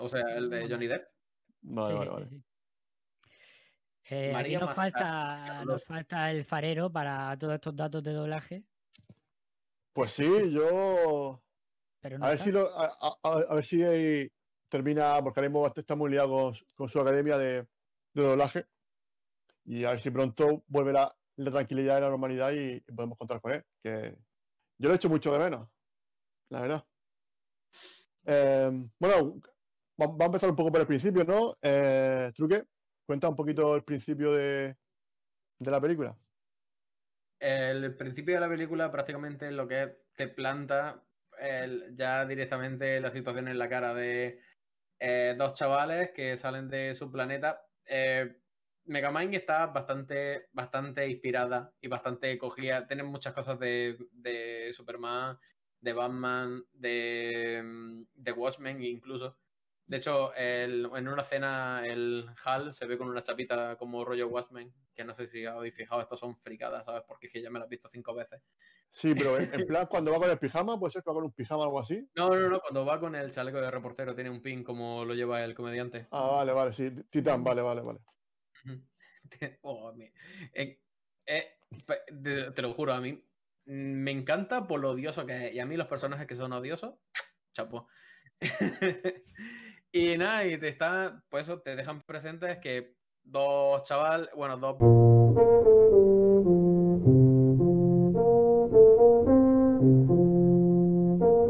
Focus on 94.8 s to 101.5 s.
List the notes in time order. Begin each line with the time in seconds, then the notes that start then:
94.80 A#2
95.36 A#3
95.63 A3
95.91 G3
96.44 F3
97.05 C3
97.58 F3
98.14 A#3
98.72 A3
98.97 A#3
99.26 C4
99.79 C3
100.09 F3
101.20 A#3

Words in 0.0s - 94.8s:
o sea, el de Johnny Depp. Vale, Sí, vale, vale. sí, sí. Eh, aquí nos Mascar- falta, nos falta el farero para todos estos datos de doblaje, Pues sí, yo. pero no A ver si lo, a, a- a- a ver si ahí termina, porque ahora mismo está muy liado con, su- con su academia de, de doblaje. Y a ver si pronto vuelve la, tranquilidad y la normalidad y, podemos contar con él. Que yo lo he hecho mucho de menos, la verdad. Eh, bueno, va- vamos a empezar un poco por el principio, ¿no? Eh, Truque, cuenta un poquito el principio de, de la película. El principio de la película prácticamente lo que te planta ya directamente la situación en la cara de eh, dos chavales que salen de su planeta. Eh, Megamind está bastante, bastante inspirada y bastante cogida. Tienen muchas cosas de, de Superman, de Batman, de, de Watchmen incluso. De hecho, el- en una escena el Hal se ve con una chapita como rollo Watchmen, que no sé si habéis fijado, estos son fricadas, ¿sabes? Porque es que ya me lo he visto cinco veces. Sí, pero en, en plan, cuando va con el pijama, puede ser que va con un pijama o algo así. No, no, no, cuando va con el chaleco de reportero tiene un pin como lo lleva el comediante. Ah, vale, vale, sí. Titán, vale, vale, vale. Oh, eh, eh, te, te lo juro, a mí me encanta por lo odioso que es. Y a mí los personajes que son odiosos, chapo. y nada, y te está, pues eso, te dejan presentes que dos chaval, bueno, dos